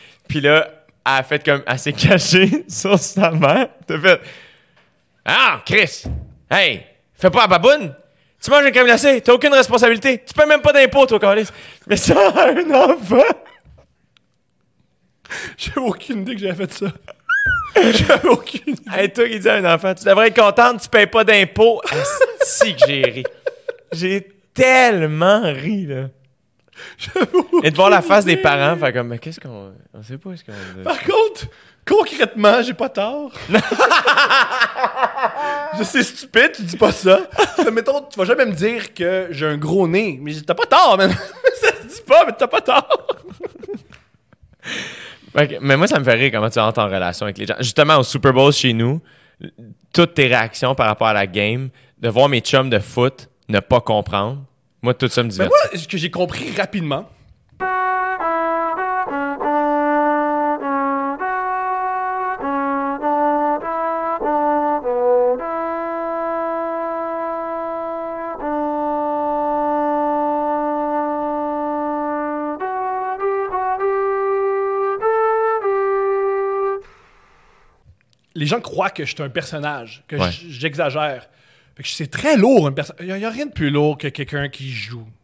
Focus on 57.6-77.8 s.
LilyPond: \new Staff \with { instrumentName = "trombone" } { \time 4/4 \tempo 4 = 100 fis'4 e'4 fis'8 cis'8 d'4~ | d'4 cis'4 fis'2 | cis'4 d'4 e'4 d'4 | b4 e'2.~ |
e'2 d'2~ | d'1~ | d'4 fis'4 g'8 fis'8 g'4~ | g'4 a'4 g'2 | }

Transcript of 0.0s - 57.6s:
Puis là, elle a fait comme, elle s'est cachée sur sa mère. T'as fait, Ah, Chris, hey, fais pas la baboune. Tu manges une crème glacée, t'as aucune responsabilité. Tu payes même pas d'impôt, toi, Carlis. Mais ça, un enfant. J'ai aucune idée que j'avais fait ça. J'avais aucune idée. Hey, toi qui dis à un enfant, tu devrais être contente, tu payes pas d'impôts. Si que j'ai ri. J'ai tellement ri, là. Et de voir la face des parents, faire comme, mais qu'est-ce qu'on. On sait pas ce qu'on. Par contre, concrètement, j'ai pas tort. je sais stupide, tu dis pas ça. Mais mettons, tu vas jamais me dire que j'ai un gros nez. Mais t'as pas tort, man. ça se dit pas, mais t'as pas tort. Mais moi, ça me fait rire comment tu rentres en relation avec les gens. Justement, au Super Bowl chez nous, toutes tes réactions par rapport à la game, de voir mes chums de foot ne pas comprendre, moi, tout ça me Mais diverte. moi, ce que j'ai compris rapidement,